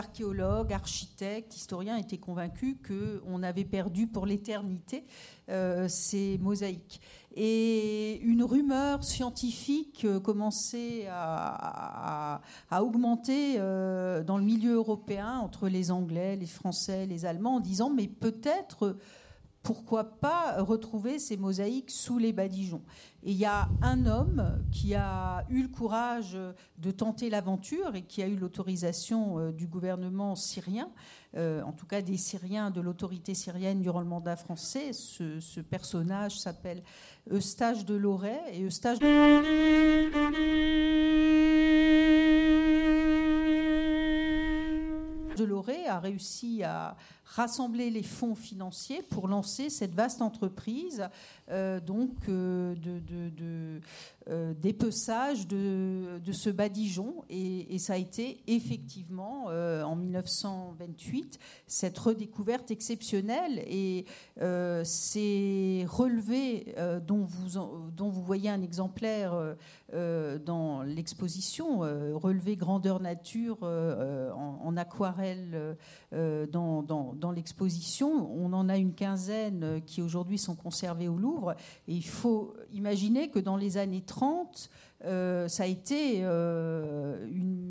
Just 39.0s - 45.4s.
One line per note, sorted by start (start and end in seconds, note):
39.01 39.43 D4
39.43 40.09 D#4
40.13 40.32 D4
40.32 45.36 D#4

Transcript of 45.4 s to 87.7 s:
de Loret a réussi à rassembler les fonds financiers pour lancer cette vaste entreprise euh, donc de, d'épeçage de, ce badigeon. Et, ça a été effectivement en 1928 cette redécouverte exceptionnelle. Et ces relevés dont vous dont vous voyez un exemplaire euh, euh, dans l'exposition, euh, relevé grandeur nature en, aquarelle dans, l'exposition. On en a une quinzaine qui aujourd'hui sont conservées au Louvre. Et il faut imaginer que dans les années 30, euh, ça a été euh, une